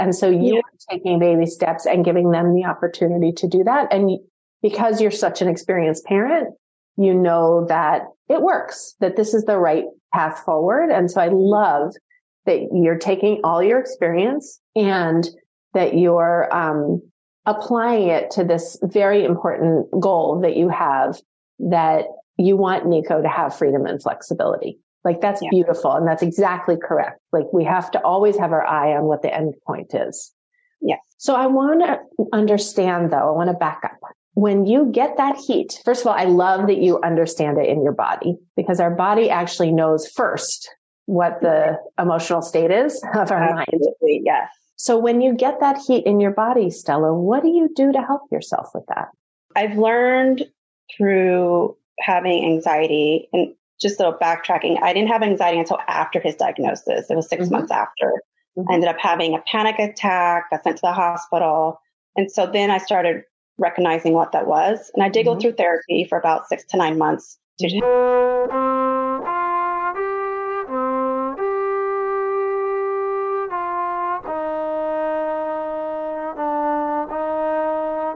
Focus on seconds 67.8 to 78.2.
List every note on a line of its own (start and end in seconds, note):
67.80 68.49 B3
68.50 69.22 C4
69.25 69.94 F4
69.94 70.66 G4
70.66 71.37 C4
71.37 73.49 G4
73.49 74.21 F4
74.26 76.36 D#4
76.36 77.07 D4
77.10 78.15 D#4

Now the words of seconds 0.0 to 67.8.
And so you're taking baby steps and giving them the opportunity to do that. And because you're such an experienced parent, you know that it works, that this is the right path forward. And so I love that you're taking all your experience and that you're um, applying it to this very important goal that you have that you want Nico to have freedom and flexibility. Like that's yeah. beautiful. And that's exactly correct. Like we have to always have our eye on what the end point is. Yeah. So I want to understand though, I want to back up when you get that heat, first of all, I love that you understand it in your body because our body actually knows first what the emotional state is of our Absolutely, mind. Yes. So when you get that heat in your body, Stella, what do you do to help yourself with that? I've learned through having anxiety and just a little backtracking. I didn't have anxiety until after his diagnosis. It was 6 mm-hmm. months after. Mm-hmm. I ended up having a panic attack, got sent to the hospital. And so then I started recognizing what that was. And I did mm-hmm. go through therapy for about six to nine months to mm-hmm.